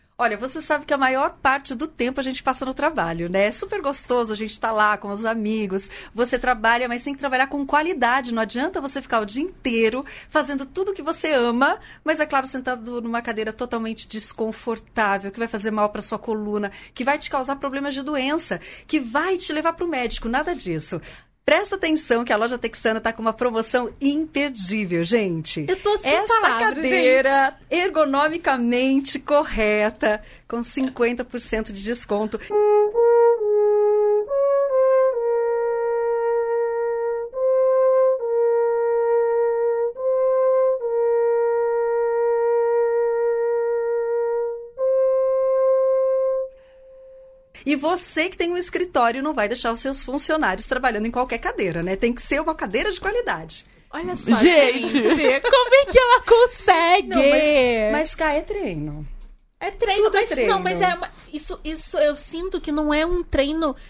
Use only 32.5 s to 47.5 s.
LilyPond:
\new Staff \with { instrumentName = "horn" } { \time 4/4 \tempo 4 = 137 gis'4 ais'4 gis'2 | cis''4 c''4 ais'2~ | ais'2. c''4~ | c''4 ais'2.~ |
ais'4 c''2 ais'4~ | ais'1~ | ais'1 | c''1 | }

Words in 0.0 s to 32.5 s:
Olha, você sabe que a maior parte do tempo a gente passa no trabalho, né? É super gostoso a gente estar lá com os amigos. Você trabalha, mas tem que trabalhar com qualidade. Não adianta você ficar o dia inteiro fazendo tudo que você ama, mas é claro, sentado numa cadeira totalmente desconfortável, que vai fazer mal para sua coluna, que vai te causar problemas de doença, que vai te levar para o médico. Nada disso. Presta atenção que a loja texana está com uma promoção imperdível, gente. Eu tô sem Esta palavras, cadeira ergonomicamente correta, com 50% de desconto.